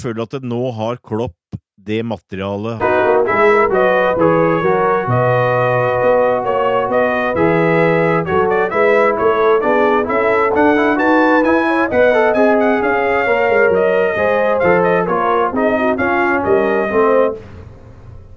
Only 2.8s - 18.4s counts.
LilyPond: <<
  \new Staff \with { instrumentName = "trumpet" } { \time 4/4 \tempo 4 = 132 b'4 e''4 dis''4 cis''4~ | cis''4 dis''2. | cis''4 dis''4 e''2 | cis''8 d''8 e''4 cis''4 d''4 |
e''4 fis''4 a''4 gis''4 | fis''4 gis''8 fis''8 f''2 | dis''2 f''8 dis''8 cis''4 | dis''4 f''4 dis''2 | }
  \new Staff \with { instrumentName = "horn" } { \time 4/4 fis'4 gis'8 ais'8 b'2 | ais'4 b'2. | cis''4 b'2. | a'4 b'4 a'4 gis'4 |
a'2 b'4. cis''8 | dis''2 cis''2~ | cis''4 c''2 ais'4 | gis'8 fis'8 f'4 ais'4 c''4 | }
  \new Staff \with { instrumentName = "trombone" } { \time 4/4 dis'4 e'4 fis'4 gis'4 | fis'1~ | fis'2 gis'2 | fis'4 e'2 d'4 |
e'4 d'8 e'8 fis'4 e'4 | b'8 a'8 gis'2 ais'4~ | ais'4 gis'4 a'4 f'4 | dis'4 cis'2 c'4 | }
  \new Staff \with { instrumentName = "tuba" } { \time 4/4 b8 ais8 gis4 fis4 e4 | fis4 b,2 b4 | ais4 b4 e2 | fis4 gis4 a4 b4 |
cis'4 d'4 dis'4 e'4 | b4 c'4 cis'4 ais8 gis8 | fis4 gis4 f4 ais4 | c'4 cis'4 g4 a4 | }
>>